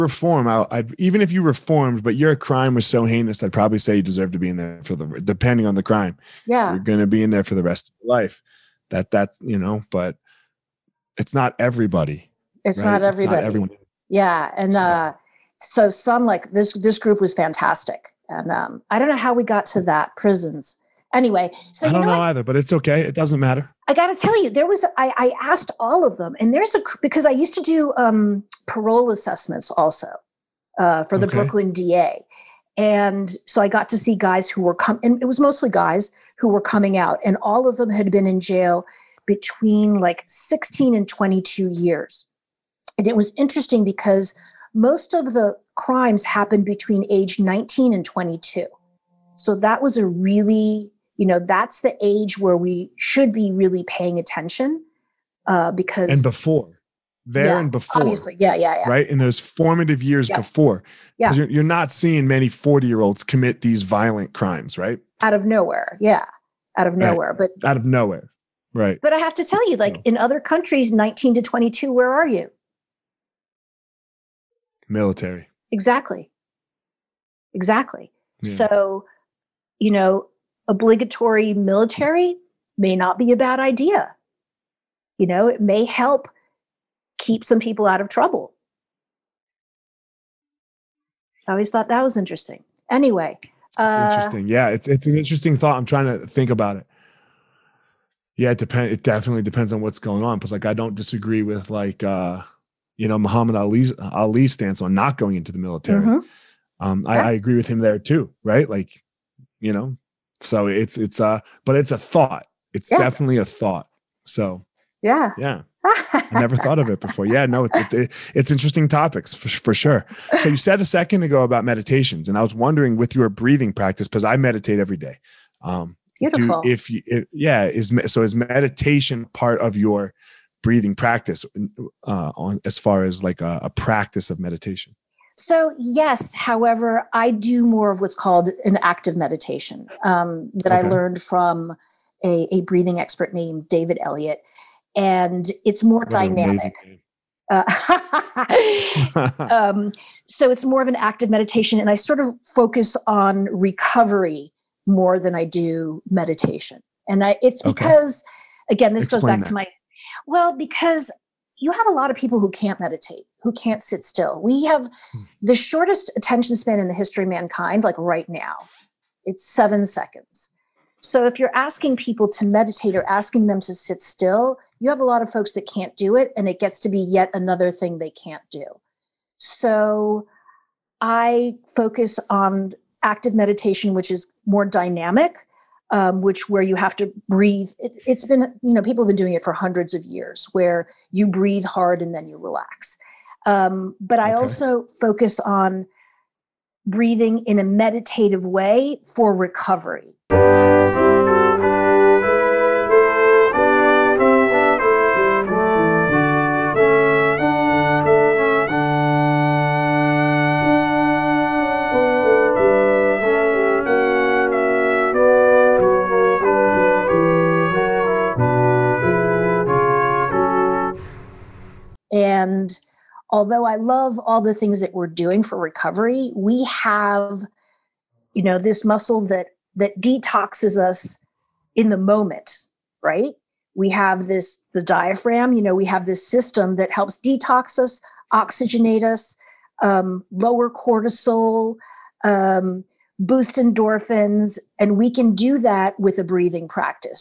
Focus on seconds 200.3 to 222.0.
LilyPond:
<<
  \new Staff \with { instrumentName = "trumpet" } { \time 4/4 \tempo 4 = 93 g'4. a'8 b'2 | c''4 d''4 e''4 c''4 | d''2 e''4 fis''4 | e''4 fis''2.~ |
fis''2. e''4~ | e''4 fis''4 e''4 d''4 | cis''4 b'4 cis''2 | b'2 cis''4 a'4 | }
  \new Staff \with { instrumentName = "horn" } { \time 4/4 d'4 e'8 fis'8 g'4 b'4 | a'4 g'2 a'4~ | a'1~ | a'1~ |
a'2 b'2 | a'8 g'8 fis'2.~ | fis'4 b'2 ais'4 | fis'4 gis'2 fis'4 | }
  \new Staff \with { instrumentName = "trombone" } { \time 4/4 b4 c'4 d'4 e'4~ | e'4 d'4 c'8 d'8 e'4 | a4 fis'4 cis'4 d'4~ | d'8 cis'8 d'2.~ |
d'1 | cis'2. b4~ | b8 ais8 d'4 g'4 fis'8 e'8 | d'4 e'4 f'4 cis'4 | }
  \new Staff \with { instrumentName = "tuba" } { \time 4/4 g,4 g2 gis4 | a4 b4 c'8 b8 a8 g8 | fis8 e8 d4 a4 d'8 d8 | a4 d2. |
d'4. cis'8 b8 a8 g4 | a4 ais2 b4 | fis4 g8 fis8 e4 fis4 | b,4 f4 cis4 fis4 | }
>>